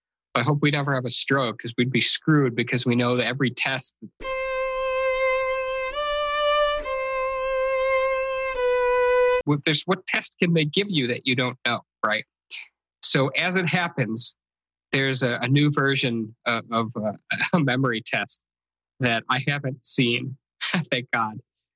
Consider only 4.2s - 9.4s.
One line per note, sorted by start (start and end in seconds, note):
4.22 5.92 C5
5.92 6.79 D5
6.83 8.55 C5
8.55 9.41 B4